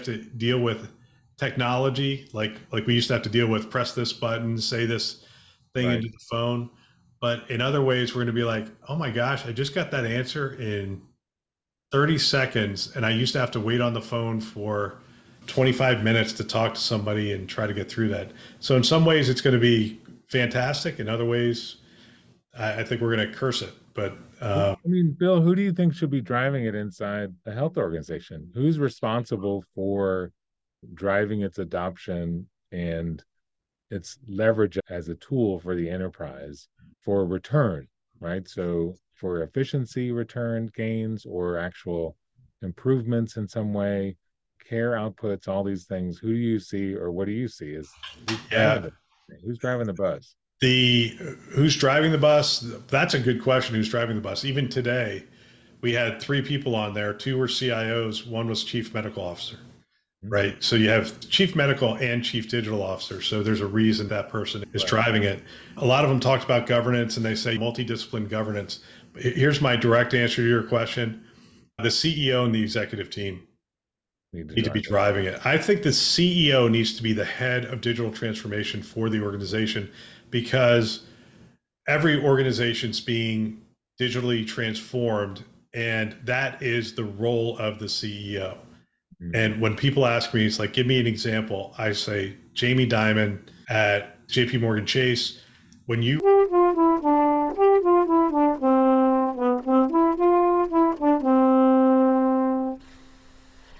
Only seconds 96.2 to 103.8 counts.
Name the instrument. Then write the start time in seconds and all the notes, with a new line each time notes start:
saxophone
96.20 G4
96.47 F4
96.73 E4
97.00 D4
97.55 G4
97.80 F4
98.05 E4
98.30 D4
98.58 C4
99.34 B3
99.64 C4
99.90 E4
100.15 F4
100.68 E4
100.97 D4
101.21 C4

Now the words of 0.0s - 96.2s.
to deal with technology like like we used to have to deal with press this button say this thing right. into the phone but in other ways we're going to be like oh my gosh i just got that answer in 30 seconds and i used to have to wait on the phone for 25 minutes to talk to somebody and try to get through that so in some ways it's going to be fantastic in other ways I, I think we're going to curse it. But uh, I mean, Bill, who do you think should be driving it inside a health organization? Who's responsible for driving its adoption and its leverage as a tool for the enterprise for return, right? So for efficiency return gains or actual improvements in some way, care outputs, all these things. Who do you see, or what do you see? Is who's yeah. Who's driving the bus? The who's driving the bus? That's a good question. Who's driving the bus? Even today, we had three people on there. Two were CIOs. One was chief medical officer. Mm-hmm. Right. So you have chief medical and chief digital officer. So there's a reason that person is driving it. A lot of them talked about governance and they say multidiscipline governance. Here's my direct answer to your question the CEO and the executive team need to, need to be driving it. I think the CEO needs to be the head of digital transformation for the organization because every organization's being digitally transformed and that is the role of the CEO. Mm-hmm. And when people ask me, it's like, give me an example. I say, Jamie Dimon at JP Morgan Chase, when you